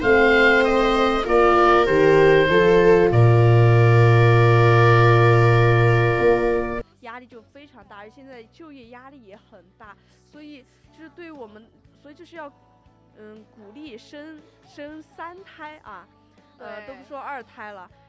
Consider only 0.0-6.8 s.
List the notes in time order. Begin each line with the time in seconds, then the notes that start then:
0.00 A3 C4 C5 F5
0.64 D#5
1.24 A#3 F4 A#4 D5
1.86 D#3 G4 C5
2.49 F3 F4 A4
3.11 A#2 A#4 D5
6.19 A#3